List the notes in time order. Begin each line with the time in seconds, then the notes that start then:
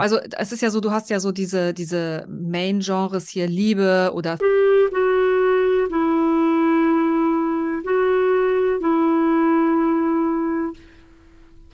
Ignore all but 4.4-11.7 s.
4.40 G4
4.91 F#4
5.89 E4
7.83 F#4
8.80 E4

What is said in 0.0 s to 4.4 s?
also es ist ja so, du hast ja so diese, diese Main-Genres hier, Liebe oder